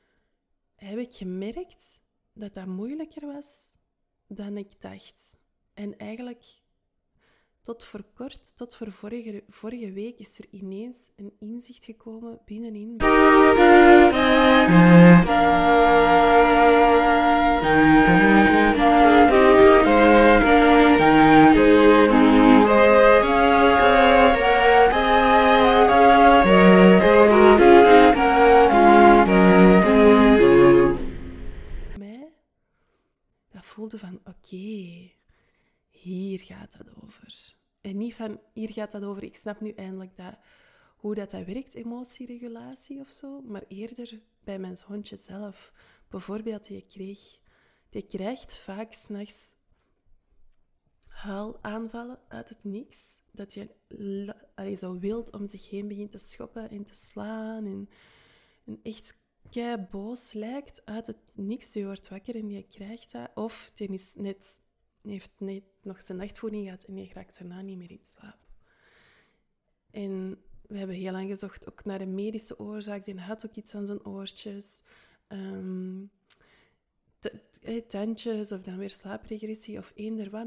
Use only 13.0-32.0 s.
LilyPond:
<<
  \new Staff \with { instrumentName = "flute" } { \time 4/4 \tempo 4 = 107 dis''4 f''4 gis''2 | f''1~ | f''16 g''2 f''4 dis''8.~ | dis''16 f''2 g''4 c''8.~ |
c''16 gis'4 dis''4 f''4.~ f''16~ | f''16 fis''4 gis''4~ gis''16 fis''8 f''4 | dis''2 f''4 fis''4 | f''4 dis''2 cis''4 | }
  \new Staff \with { instrumentName = "violin" } { \time 4/4 ais'2 dis''4 c''4 | ais'1~ | ais'2~ ais'8. gis'8 g'8.~ | g'16 c''4 ais'2 gis'8.~ |
gis'16 dis'4 c''4 cis''4.~ cis''16~ | cis''4~ cis''16 dis''4.~ dis''16 cis''4~ | cis''4 c''8 ais'8 gis'4 ais'4 | f'4 ais'4 gis'2 | }
  \new Staff \with { instrumentName = "viola" } { \time 4/4 g'4 f'4 dis'2 | d'1~ | d'16 dis'2 d'4 dis'8.~ | dis'4~ dis'16 d'4 dis'4.~ dis'16~ |
dis'16 c'4 gis'2~ gis'8.~ | gis'16 ais'4 gis'2~ gis'8. | ais'4 gis'8 fis'8 f'8 dis'8 cis'4~ | cis'2 c'4 f'4 | }
  \new Staff \with { instrumentName = "cello" } { \time 4/4 dis'4 d'4 c'4 f4 | ais1~ | ais16 dis8. f16 g8 gis8 ais4 c'8 ais16~ | ais16 gis4 ais4 dis4 gis8.~ |
gis2~ gis16 cis'4 c'8.~ | c'16 ais4 c'4.~ c'16 cis'4 | fis4 gis4 cis'8 c'8 ais4 | gis4 fis4 gis4 cis4 | }
>>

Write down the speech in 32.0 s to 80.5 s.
mij. Dat voelde van, oké, hier gaat het over. En niet van, hier gaat het over, ik snap nu eindelijk dat hoe dat, dat werkt, emotieregulatie of zo, maar eerder bij mijn zoontje zelf. Bijvoorbeeld, die, kreeg, die krijgt vaak s'nachts huilaanvallen uit het niks. Dat je allee, zo wild om zich heen begint te schoppen en te slaan. En, echt kei boos lijkt uit het niks. Je wordt wakker en je krijgt dat. Of die is net, heeft net nog zijn nachtvoeding gehad en je raakt daarna niet meer in slaap. En we hebben heel lang gezocht ook naar een medische oorzaak. Die had ook iets aan zijn oortjes. Um, tandjes of dan weer slaapregressie of eender wat.